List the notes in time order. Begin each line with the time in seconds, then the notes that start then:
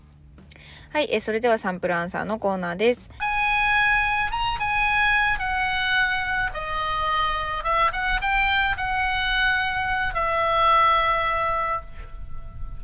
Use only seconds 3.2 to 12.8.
3.20 G#5
4.31 A#5
4.59 G#5
5.39 F#5
6.53 D#5
7.63 E5
7.92 F#5
8.21 G5
8.77 F#5
10.14 E5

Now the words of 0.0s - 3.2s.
はい、えー、それではサンプルアンサーのコーナーです。